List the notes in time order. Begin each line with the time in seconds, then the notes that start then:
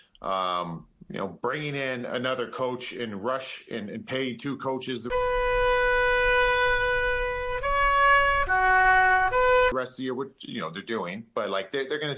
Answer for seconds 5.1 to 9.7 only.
5.10 B4
7.61 C#5
8.46 F#4
9.31 B4